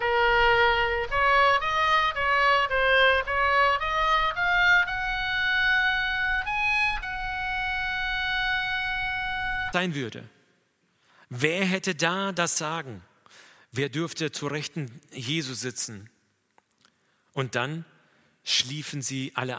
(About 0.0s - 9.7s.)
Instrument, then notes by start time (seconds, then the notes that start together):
oboe
0.00 A#4
1.10 C#5
1.60 D#5
2.14 C#5
2.69 C5
3.26 C#5
3.79 D#5
4.35 F5
4.86 F#5
6.45 G#5
7.01 F#5